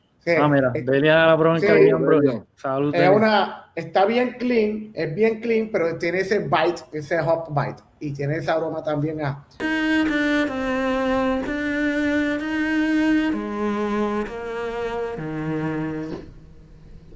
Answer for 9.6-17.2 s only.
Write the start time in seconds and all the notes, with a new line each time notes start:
9.60 D#4
10.09 D4
10.47 C4
11.46 D4
12.40 D#4
13.32 G#3
14.26 A#3
15.17 D#3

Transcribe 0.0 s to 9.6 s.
Ah, mira, Delia la en sí, bro. Salud. Es una, está bien clean, es bien clean, pero tiene ese bite, ese hop bite. Y tiene ese aroma también a,